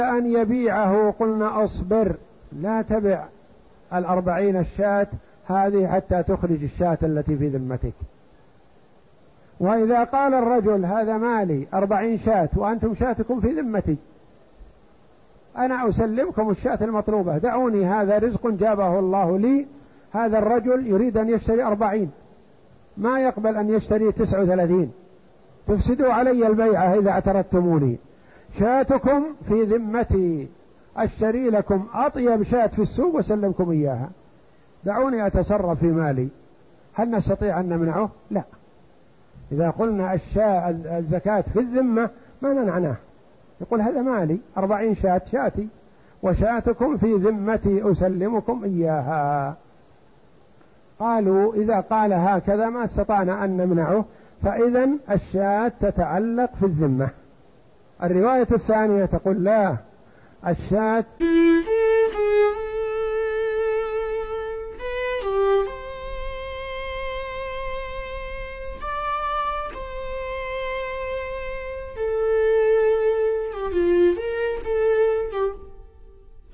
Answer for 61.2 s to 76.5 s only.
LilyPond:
\new Staff \with { instrumentName = "viola" } { \time 4/4 \tempo 4 = 134 e'4 a'4 gis'4 a'4~ | a'1 | b'4 g'4 c''2~ | c''1~ |
c''4 d''2 c''4~ | c''1 | a'2.~ a'8 g'8 | f'4 ais'4 a'4. g'8 | }